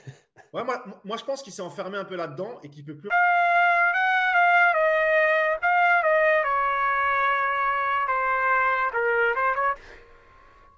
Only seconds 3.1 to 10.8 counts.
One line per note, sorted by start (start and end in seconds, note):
3.10 3.93 F5
3.93 4.34 F#5
4.34 4.73 F5
4.73 5.57 D#5
5.62 6.02 F5
6.02 6.43 D#5
6.43 8.07 C#5
8.07 8.91 C5
8.93 9.35 A#4
9.35 9.55 C5
9.55 9.76 C#5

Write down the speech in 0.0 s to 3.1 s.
Ouais, moi, moi, je pense qu'il s'est enfermé un peu là-dedans et qu'il peut plus